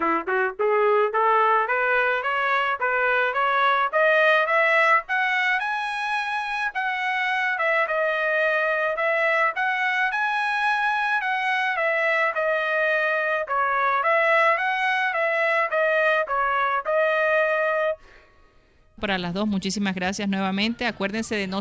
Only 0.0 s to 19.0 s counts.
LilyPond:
\new Staff \with { instrumentName = "trumpet" } { \time 4/4 \tempo 4 = 107 e'8 fis'8 gis'4 a'4 b'4 | cis''4 b'4 cis''4 dis''4 | e''4 fis''4 gis''2 | fis''4. e''8 dis''2 |
e''4 fis''4 gis''2 | fis''4 e''4 dis''2 | cis''4 e''4 fis''4 e''4 | dis''4 cis''4 dis''2 | }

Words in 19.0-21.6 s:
para las dos, muchísimas gracias nuevamente. Acuérdense de no